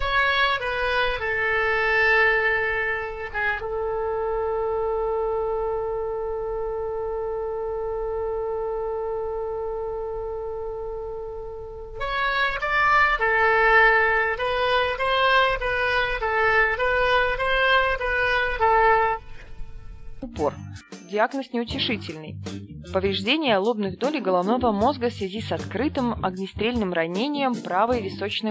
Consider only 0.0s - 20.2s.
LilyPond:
\new Staff \with { instrumentName = "oboe" } { \time 4/4 \tempo 4 = 100 cis''4 b'4 a'2~ | a'4. gis'8 a'2~ | a'1~ | a'1~ |
a'1 | cis''4 d''4 a'2 | b'4 c''4 b'4 a'4 | b'4 c''4 b'4 a'4 | }